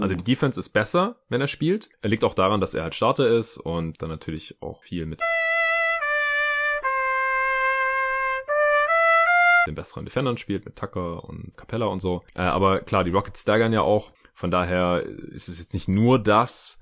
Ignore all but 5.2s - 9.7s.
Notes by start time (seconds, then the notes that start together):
5.20 E5
6.00 D5
6.83 C5
8.48 D5
8.87 E5
9.26 F5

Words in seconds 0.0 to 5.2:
Also die Defense ist besser, wenn er spielt. Er liegt auch daran, dass er halt Starter ist und dann natürlich auch viel mit